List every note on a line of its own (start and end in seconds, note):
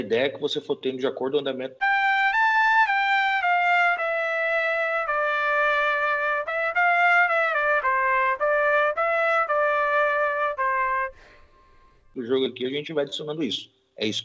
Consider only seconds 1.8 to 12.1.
1.80 2.33 G5
2.33 2.87 A5
2.87 3.42 G5
3.42 3.97 F5
3.97 5.07 E5
5.07 6.44 D5
6.46 6.74 E5
6.75 7.28 F5
7.28 7.54 E5
7.54 7.81 D5
7.83 8.38 C5
8.39 8.94 D5
8.96 9.47 E5
9.47 10.57 D5
10.57 11.12 C5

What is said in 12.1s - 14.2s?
do jogo aqui, a gente vai adicionando isso. É isso